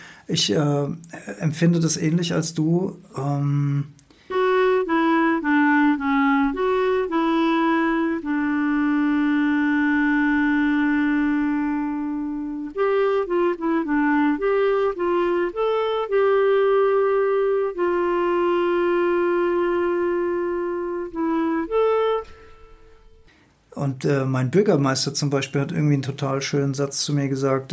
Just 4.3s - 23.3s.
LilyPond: \new Staff \with { instrumentName = "clarinet" } { \time 4/4 \tempo 4 = 107 fis'4 e'4 d'4 cis'4 | fis'4 e'2 d'4~ | d'1~ | d'2. g'4 |
f'8 e'8 d'4 g'4 f'4 | a'4 g'2. | f'1~ | f'2 e'4 a'4 | }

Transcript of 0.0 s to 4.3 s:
Ich äh, empfinde das ähnlich als du. Ähm,